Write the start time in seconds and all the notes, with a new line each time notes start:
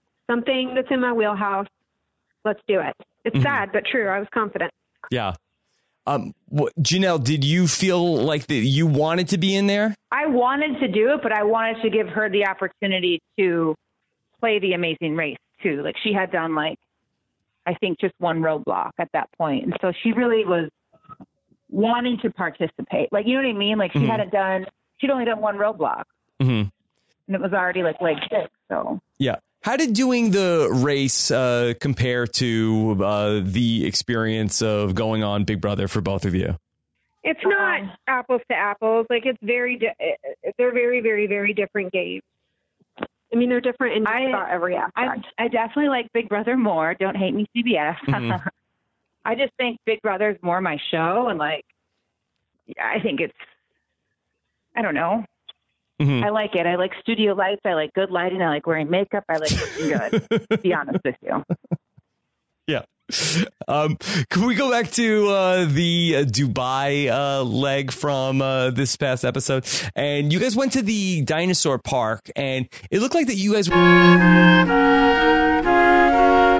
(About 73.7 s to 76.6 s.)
73.70 F3 F4 C#5 G#5
74.18 D#4 C5
74.65 A#3 C#4 A#4 F#5
75.16 D#4
75.62 C#4 F4 G#4 F5
76.12 F#4 A#4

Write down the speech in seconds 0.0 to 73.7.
something that's in my wheelhouse. Let's do it. It's Mhm. sad but true. I was confident. Yeah. Um, what, Janelle, did you feel like that you wanted to be in there? I wanted to do it, but I wanted to give her the opportunity to play the amazing race too. Like she had done like I think just one roadblock at that point. And so she really was wanting to participate. Like you know what I mean? Like she Mhm. hadn't done she'd only done one roadblock Mm-hmm. and it was already like leg six. So Yeah. How did doing the race uh, compare to uh, the experience of going on Big Brother for both of you? It's not apples to apples. Like it's very, di- eh, they're very, very, very different games. I mean, they're different in just about every I aspect. I definitely like Big Brother more. Don't hate me, CBS. Mhm. I just think Big Brother's more my show, and like, I think it's, I don't know. Mm-hmm. I like it. I like studio lights. I like good lighting. I like wearing makeup. I like looking good. to be honest with you. Um, can we go back to uh, the uh, Dubai uh, leg from uh, this past episode? And you guys went to the dinosaur park, and it looked like that you guys